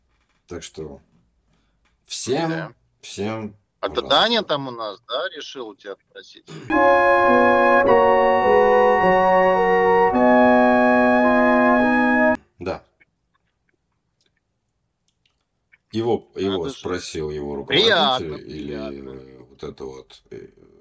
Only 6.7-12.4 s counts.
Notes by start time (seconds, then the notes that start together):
6.70 C#4 F4 C#5 G#5
7.27 B3
7.86 A#3 F#4 A#5
8.42 G#3 B4
9.00 F#3 C#5
9.55 A#4
10.12 B3 D#5 G#5
11.23 F4
11.81 D#4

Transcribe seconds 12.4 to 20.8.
Да. Его, его Надо же. спросил его руководитель Приятно, или приятно. э, вот эта вот э,